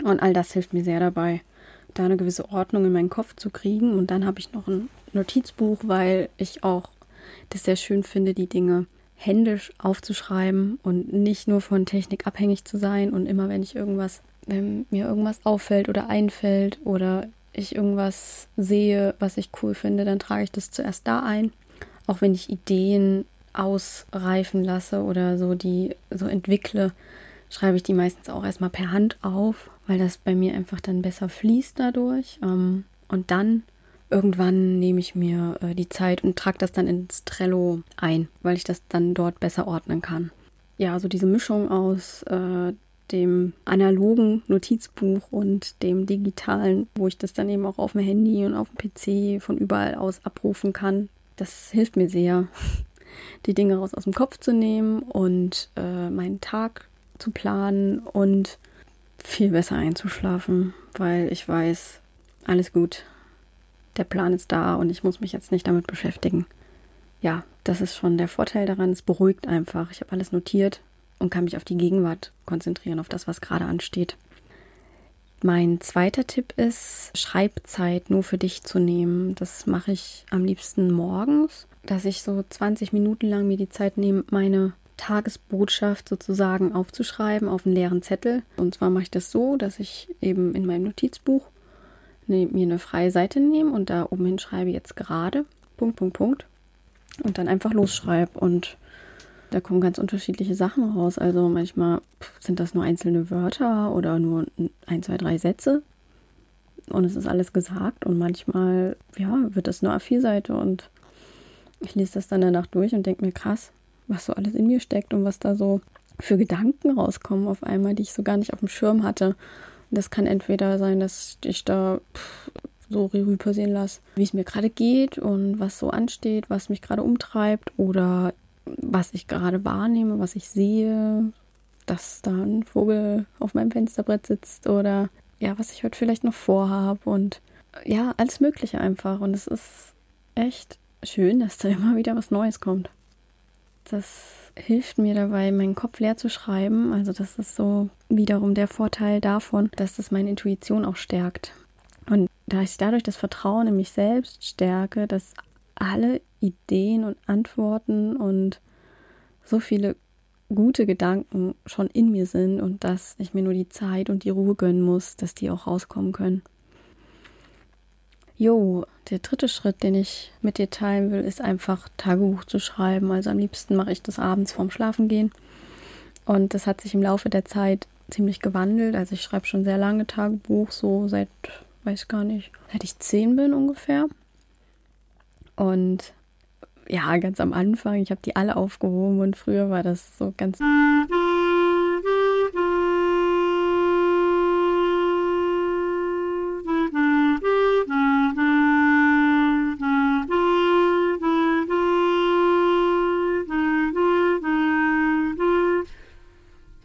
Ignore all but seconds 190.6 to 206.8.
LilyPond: \new Staff \with { instrumentName = "clarinet" } { \time 4/4 \tempo 4 = 126 d'4 f'2 g'4 | f'1~ | f'1~ | f'8. e'8 d'4 g'4 cis'8.~ |
cis'16 d'2. cis'8.~ | cis'16 f'2 e'4 f'8.~ | f'2. dis'4 | f'4 dis'2 f'4 | }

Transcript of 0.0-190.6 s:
Und all das hilft mir sehr dabei, da eine gewisse Ordnung in meinen Kopf zu kriegen. Und dann habe ich noch ein Notizbuch, weil ich auch das sehr schön finde, die Dinge händisch aufzuschreiben und nicht nur von Technik abhängig zu sein. Und immer wenn ich irgendwas, wenn mir irgendwas auffällt oder einfällt oder ich irgendwas sehe, was ich cool finde, dann trage ich das zuerst da ein. Auch wenn ich Ideen ausreifen lasse oder so die so entwickle, schreibe ich die meistens auch erstmal per Hand auf, weil das bei mir einfach dann besser fließt dadurch. Ähm, und dann irgendwann nehme ich mir äh, die Zeit und trage das dann ins Trello ein, weil ich das dann dort besser ordnen kann. Ja, so also diese Mischung aus äh, dem analogen Notizbuch und dem digitalen, wo ich das dann eben auch auf dem Handy und auf dem PC von überall aus abrufen kann. Das hilft mir sehr, die Dinge raus aus dem Kopf zu nehmen und äh, meinen Tag zu planen und viel besser einzuschlafen, weil ich weiß, alles gut, der Plan ist da und ich muss mich jetzt nicht damit beschäftigen. Ja, das ist schon der Vorteil daran. Es beruhigt einfach. Ich habe alles notiert und kann mich auf die Gegenwart konzentrieren, auf das, was gerade ansteht. Mein zweiter Tipp ist, Schreibzeit nur für dich zu nehmen. Das mache ich am liebsten morgens, dass ich so 20 Minuten lang mir die Zeit nehme, meine Tagesbotschaft sozusagen aufzuschreiben auf einen leeren Zettel. Und zwar mache ich das so, dass ich eben in meinem Notizbuch ne, mir eine freie Seite nehme und da oben hinschreibe jetzt gerade Punkt, Punkt, Punkt und dann einfach losschreibe und da kommen ganz unterschiedliche Sachen raus. Also manchmal sind das nur einzelne Wörter oder nur ein, zwei, drei Sätze und es ist alles gesagt und manchmal ja, wird das eine A4-Seite und ich lese das dann danach durch und denke mir krass, was so alles in mir steckt und was da so für Gedanken rauskommen auf einmal, die ich so gar nicht auf dem Schirm hatte. Das kann entweder sein, dass ich da so Revue passieren lasse, wie es mir gerade geht und was so ansteht, was mich gerade umtreibt oder was ich gerade wahrnehme, was ich sehe, dass da ein Vogel auf meinem Fensterbrett sitzt oder ja, was ich heute vielleicht noch vorhabe und ja, alles Mögliche einfach. Und es ist echt schön, dass da immer wieder was Neues kommt. Das hilft mir dabei, meinen Kopf leer zu schreiben. Also das ist so wiederum der Vorteil davon, dass das meine Intuition auch stärkt. Und da ich dadurch das Vertrauen in mich selbst stärke, dass alle Ideen und Antworten und so viele gute Gedanken schon in mir sind und dass ich mir nur die Zeit und die Ruhe gönnen muss, dass die auch rauskommen können. Jo, der dritte Schritt, den ich mit dir teilen will, ist einfach Tagebuch zu schreiben. Also am liebsten mache ich das abends vorm Schlafengehen. Und das hat sich im Laufe der Zeit ziemlich gewandelt. Also ich schreibe schon sehr lange Tagebuch, so seit, weiß gar nicht, seit ich zehn bin ungefähr. Und ja, ganz am Anfang, ich habe die alle aufgehoben und früher war das so ganz